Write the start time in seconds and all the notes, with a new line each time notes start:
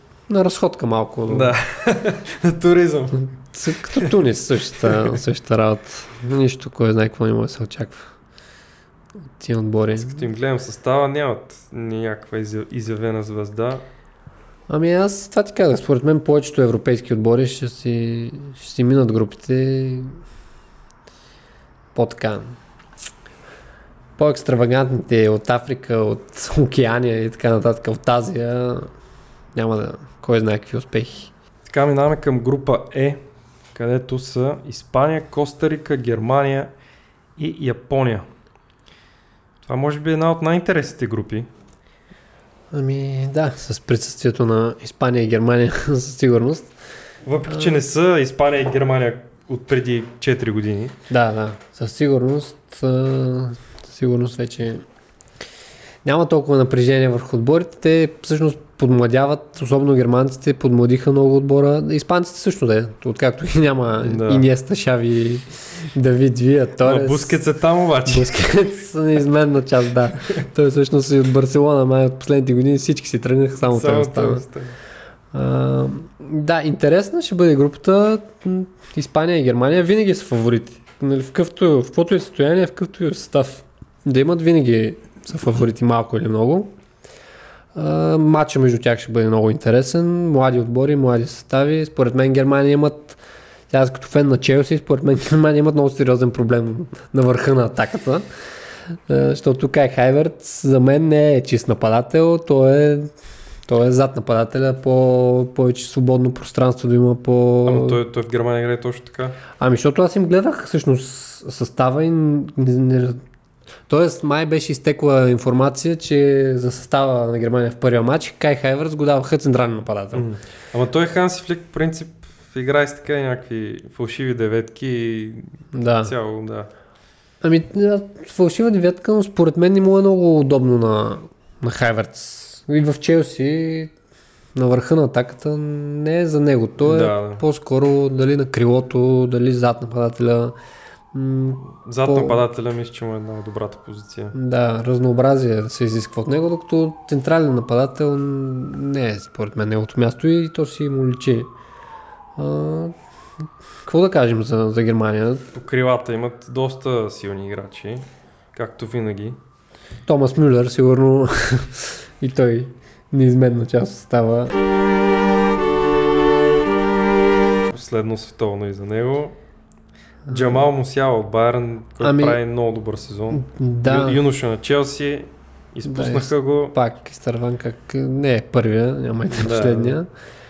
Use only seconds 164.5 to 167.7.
164.50 G3 D4 G4 A#4
165.56 D3 F#4 A4
166.64 G3 G4 A#4